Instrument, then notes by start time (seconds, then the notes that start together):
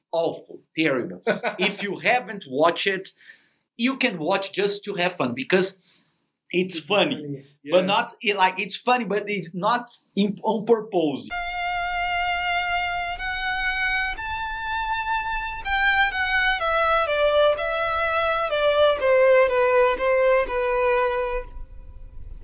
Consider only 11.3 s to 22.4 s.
violin
11.30 F5
13.18 F#5
14.17 A5
15.65 G5
16.11 F#5
16.59 E5
17.06 D5
17.57 E5
18.50 D5
19.00 C5
19.48 B4
19.97 C5
20.47 B4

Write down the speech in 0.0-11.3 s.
awful, terrible. if you haven't watched it, you can watch just to have fun because it's funny, but Yeah. not it, like it's funny, but it's not in, on purpose,